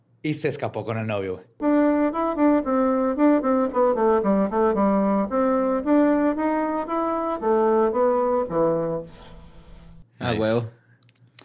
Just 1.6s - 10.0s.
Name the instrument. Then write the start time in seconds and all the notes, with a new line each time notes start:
bassoon
1.60 D4
2.12 E4
2.35 D4
2.64 C4
3.16 D4
3.41 C4
3.73 B3
3.94 A3
4.23 G3
4.50 A3
4.74 G3
5.29 C4
5.84 D4
6.35 D#4
6.87 E4
7.40 A3
7.91 B3
8.49 E3